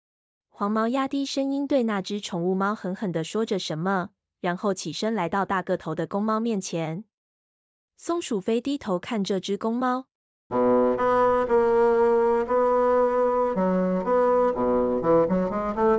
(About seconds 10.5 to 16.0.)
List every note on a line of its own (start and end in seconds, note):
10.50 10.97 B2
10.97 11.46 B3
11.48 12.46 A#3
12.47 13.55 B3
13.55 14.04 F#3
14.04 14.52 B3
14.54 15.01 B2
15.01 15.26 E3
15.28 15.50 F#3
15.50 15.74 G#3
15.75 15.98 A3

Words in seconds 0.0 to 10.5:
黄毛压低声音对那只宠物猫狠狠地说着什么。然后起身来到大个头的公猫面前。松鼠飞低头看这只公猫，